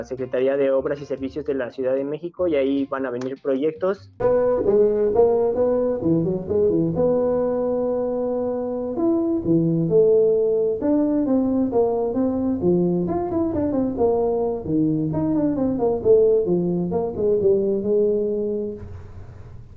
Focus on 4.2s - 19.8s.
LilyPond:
\new Staff \with { instrumentName = "tuba" } { \time 4/4 \tempo 4 = 132 b4 gis4 ais4 b4 | e8 fis8 gis8 e8 b2~ | b2~ b8 e'4 e8~ | e8 a2 d'4 c'8~ |
c'8 ais4 c'4 f4 f'8 | e'8 d'8 c'8 ais4. dis4 | dis'8 d'8 c'8 ais8 a4 f4 | ais8 gis8 g4 gis2 | }